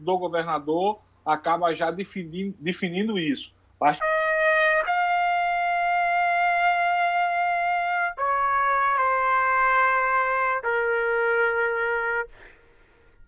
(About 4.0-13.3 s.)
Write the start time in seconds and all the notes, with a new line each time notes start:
4.00 D#5
4.86 F5
8.17 C#5
8.97 C5
10.63 A#4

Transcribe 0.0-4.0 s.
do governador acaba já definindo, definindo isso. Acho